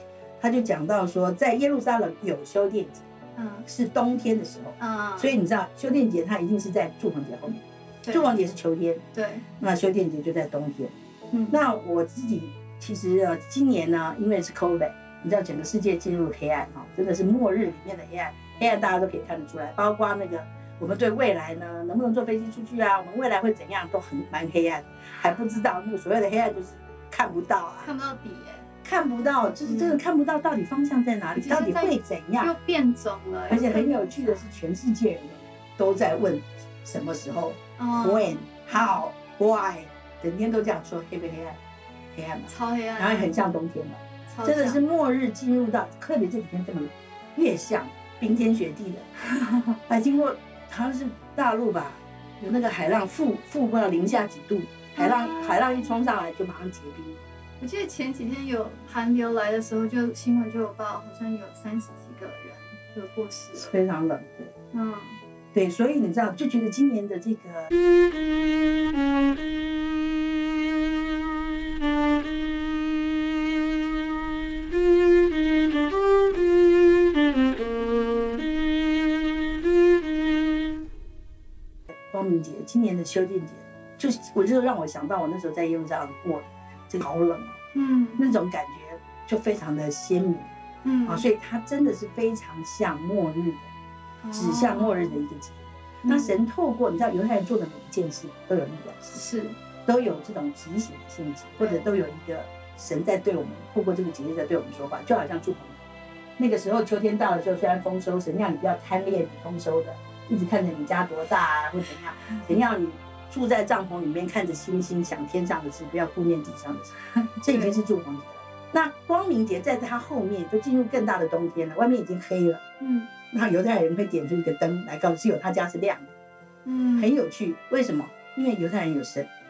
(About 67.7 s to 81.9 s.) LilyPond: \new Staff \with { instrumentName = "viola" } { \time 4/4 \tempo 4 = 146 f'4 dis'2 cis'4 | dis'1~ | dis'2 d'4 dis'4~ | dis'1~ |
dis'4 f'4. dis'4 d'8 | g'4 f'2 d'8 c'8 | ais2 dis'2~ | dis'4 f'4 dis'2 | }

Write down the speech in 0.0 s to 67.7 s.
他就讲到说，在耶路撒冷有修殿节，嗯，是冬天的时候，嗯，所以你知道修殿节它一定是在祝棚节后面，祝棚节是秋天，对，那修殿节就在冬天，嗯，那我自己其实呃，今年呢，因为是 COVID，你知道整个世界进入黑暗哈，真的是末日里面的黑暗，黑暗大家都可以看得出来，包括那个。我们对未来呢，能不能坐飞机出去啊？我们未来会怎样，都很蛮黑暗，还不知道。那个所谓的黑暗就是看不到啊，看不到底耶，看不到，就是真的看不到到底方向在哪里，到底会怎样？又变种了。而且很有趣的是，全世界人都在问 什么时候，When、How、Why，整天都这样说，黑不黑暗？黑暗嘛，超黑暗。然后很像冬天嘛，真的是末日进入到，特别这几天这么越像冰天雪地的，还 经过。好像是大陆吧，有那个海浪负负不知道零下几度，海浪海浪一冲上来就马上结冰。我记得前几天有寒流来的时候，就新闻就有报，好像有三十几个人就过世了。非常冷，对，嗯，对，所以你知道，就觉得今年的这个